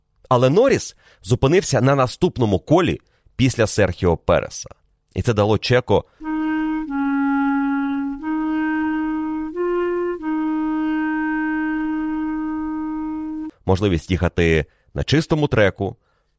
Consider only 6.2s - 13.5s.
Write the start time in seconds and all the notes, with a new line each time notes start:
6.20 D#4
6.85 C#4
8.18 D#4
9.52 F4
10.18 D#4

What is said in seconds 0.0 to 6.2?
Але Норріс зупинився на наступному колі після Серхіо Переса. І це дало Чеко